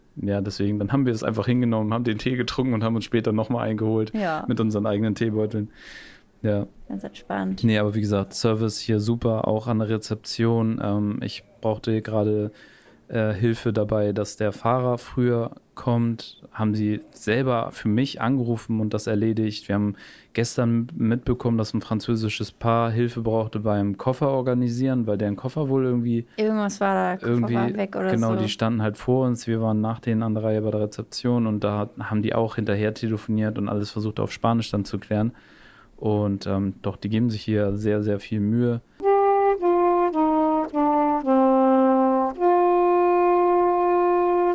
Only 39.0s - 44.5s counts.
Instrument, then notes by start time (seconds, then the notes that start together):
saxophone
39.00 G4
39.57 F4
40.10 D#4
40.70 D4
41.22 C4
42.35 F4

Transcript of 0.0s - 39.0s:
ja, deswegen, dann haben wir es einfach hingenommen, haben den Tee getrunken und haben uns später nochmal eingeholt Ja, mit unseren eigenen Teebeuteln. Ja, ganz entspannt. nee, aber wie gesagt, Service hier super, auch an der Rezeption. Ähm, ich brauchte gerade äh, Hilfe dabei, dass der Fahrer früher kommt. Haben sie selber für mich angerufen und das erledigt. Wir haben gestern mitbekommen, dass ein französisches Paar Hilfe brauchte beim Koffer organisieren, weil deren Koffer wohl irgendwie Irgendwas war da, irgendwie war weg oder genau, so. die standen halt vor uns. Wir waren nach denen an der Reihe bei der Rezeption und da haben die auch hinterher telefoniert und alles versucht auf Spanisch dann zu klären. Und ähm, doch, die geben sich hier sehr, sehr viel Mühe.